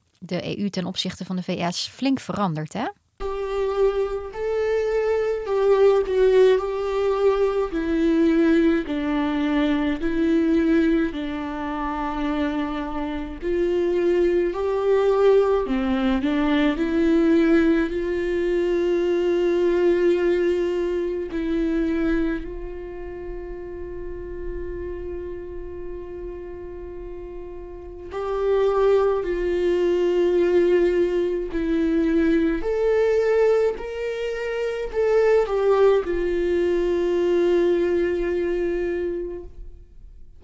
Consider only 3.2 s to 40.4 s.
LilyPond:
\new Staff \with { instrumentName = "viola" } { \time 4/4 \tempo 4 = 53 g'4 a'4 g'8 fis'8 g'4 | e'4 d'4 e'4 d'4~ | d'4 f'4 g'4 c'8 d'8 | e'4 f'2. |
e'4 f'2.~ | f'2 g'4 f'4~ | f'4 e'4 a'4 ais'4 | a'8 g'8 f'2. | }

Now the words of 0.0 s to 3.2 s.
de EU ten opzichte van de VS flink verandert, hè?